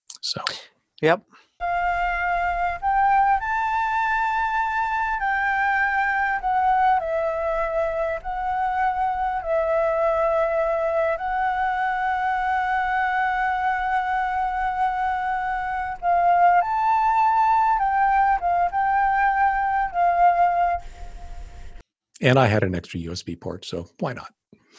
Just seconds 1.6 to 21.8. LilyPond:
\new Staff \with { instrumentName = "flute" } { \time 4/4 \tempo 4 = 100 f''2 g''4 a''4~ | a''2 g''2 | fis''4 e''2 fis''4~ | fis''4 e''2. |
fis''1~ | fis''1 | f''4 a''2 g''4 | f''8 g''2 f''4. | }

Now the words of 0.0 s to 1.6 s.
So, yep.